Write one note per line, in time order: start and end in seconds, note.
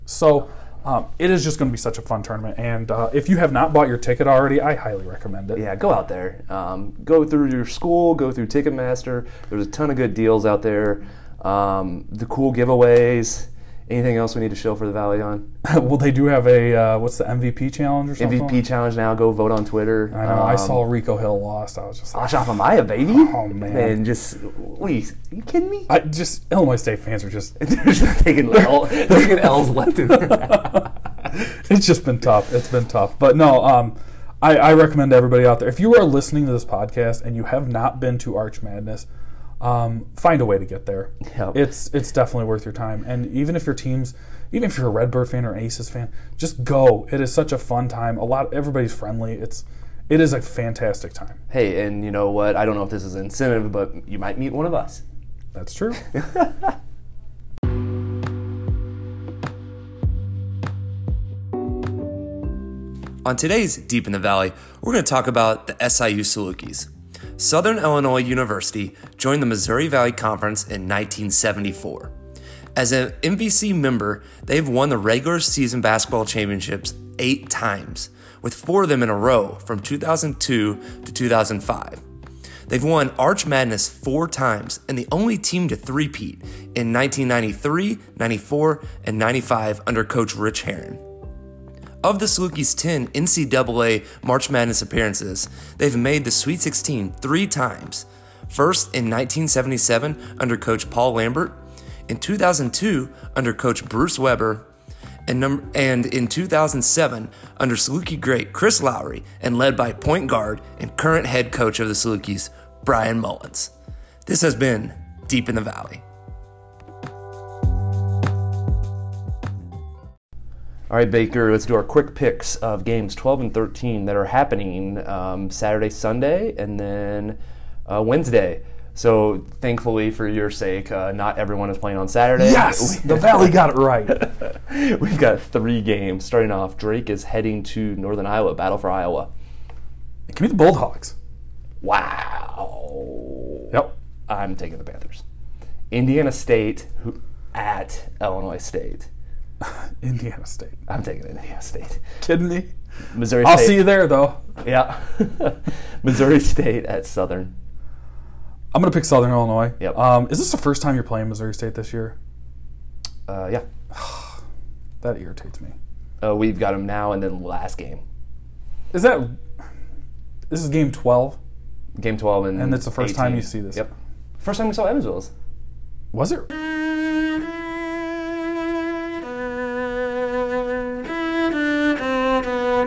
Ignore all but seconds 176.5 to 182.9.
176.50 177.41 D#4
177.41 179.22 E4
179.22 181.04 B3
181.07 181.52 E4
181.52 181.98 D4
181.99 182.43 C4
182.43 182.87 B3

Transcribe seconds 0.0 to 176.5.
So. Um, it is just going to be such a fun tournament, and uh, if you have not bought your ticket already, I highly recommend it. Yeah, go out there. Um, go through your school, go through Ticketmaster. There's a ton of good deals out there. Um, the cool giveaways. Anything else we need to show for the Valley on? well, they do have a uh, what's the MVP challenge or something? MVP challenge now. Go vote on Twitter. I know. I Um, saw Rico Hill lost. I was just like, Ashraf Amaya, baby. Oh, man. And just, what are you, are you kidding me? I just Illinois State fans are just they're just taking, L, they're taking L's left and it's just been tough. It's been tough. But no, um I, I recommend everybody out there. If you are listening to this podcast and you have not been to Arch Madness, um, find a way to get there. Yep. It's it's definitely worth your time. And even if your team's even if you're a Redbird fan or an Aces fan, just go. It is such a fun time. A lot everybody's friendly. It's it is a fantastic time. Hey, and you know what? I don't know if this is incentive, but you might meet one of us. That's true. On today's Deep in the Valley, we're going to talk about the SIU Salukis. Southern Illinois University joined the Missouri Valley Conference in 1974. As an MVC member, they've won the regular season basketball championships eight times, with four of them in a row from 2002 to 2005. They've won Arch Madness four times and the only team to three-peat in 1993, 94, and 95 under coach Rich Herrin. Of the Salukis' 10 NCAA March Madness appearances, they've made the Sweet 16 three times. First in 1977 under coach Paul Lambert, in 2002 under coach Bruce Weber, and, num- and in 2007 under Saluki great Chris Lowery and led by point guard and current head coach of the Salukis, Bryan Mullins. This has been Deep in the Valley. All right, Baker, let's do our quick picks of games 12 and 13 that are happening um, Saturday, Sunday, and then uh, Wednesday. So, thankfully, for your sake, uh, not everyone is playing on Saturday. Yes, the Valley got it right. We've got three games. Starting off, Drake is heading to Northern Iowa, Battle for Iowa. Give me the Bulldogs. Wow. Yep. I'm taking the Panthers. Indiana State at Illinois State. Indiana State. I'm taking Indiana State. Kidding me? Missouri I'll State. see you there, though. Yeah. Missouri State at Southern. I'm going to pick Southern Illinois. Yep. Um, is this the first time you're playing Missouri State this year? Uh, yeah. That irritates me. Uh, we've got them now and then last game. Is that. This is game 12? Game 12 and And it's the first time you see this. Yep. First time we saw Evansville's. Was it?